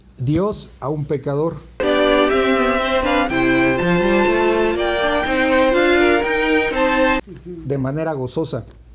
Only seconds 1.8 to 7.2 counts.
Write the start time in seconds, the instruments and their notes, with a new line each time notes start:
1.80 cello B3, viola D4, violin G4 D5
2.29 viola C4, cello C4, violin E5
2.56 viola B3
2.78 viola C4, violin C5
3.02 viola D4, violin B4 F5
3.29 cello C3, viola E4, violin C5 G5
3.75 viola F4, violin A5
3.81 cello F3
3.99 cello G3
4.27 cello A3
4.74 cello A#3, violin D5 G5
5.02 viola D4
5.24 cello C4, viola D#4, violin C5
5.70 cello D4, viola F4, violin F5
5.99 violin A#4
6.22 cello D#4, viola D#4, violin G5
6.70 cello C4, violin C5 A5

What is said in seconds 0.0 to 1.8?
Dios a un pecador